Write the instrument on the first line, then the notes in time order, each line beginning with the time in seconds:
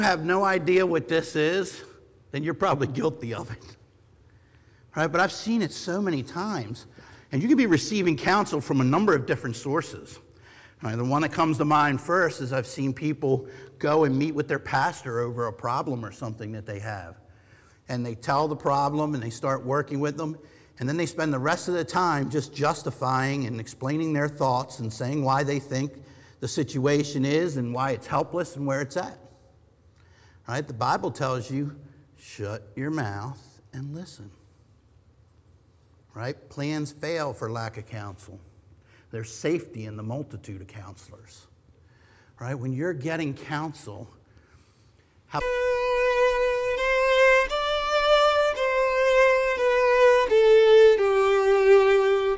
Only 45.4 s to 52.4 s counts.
violin
45.40 B4
46.77 C5
47.49 D5
48.56 C5
49.57 B4
50.29 A4
50.98 G4